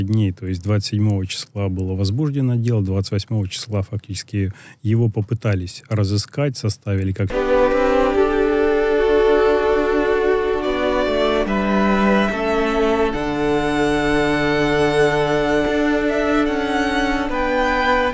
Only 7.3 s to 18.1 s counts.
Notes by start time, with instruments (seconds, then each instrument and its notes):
7.30 cello B3, viola D4, violin G4 B4
7.72 cello C4
8.14 cello D4, violin A4
8.97 violin F#4
10.62 cello B3, violin D5
11.06 cello A3
11.45 cello G3, violin B4 E5
12.29 cello A3, viola C#4, violin A4
13.12 cello D3, viola D4, violin F#5
15.67 cello D4
16.08 violin E5
16.45 cello C#4, violin F#5
17.29 cello B3, violin B4 G5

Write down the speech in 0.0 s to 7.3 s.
дней. То есть 27 числа было возбуждено дело, 28 числа фактически его попытались разыскать, составили, как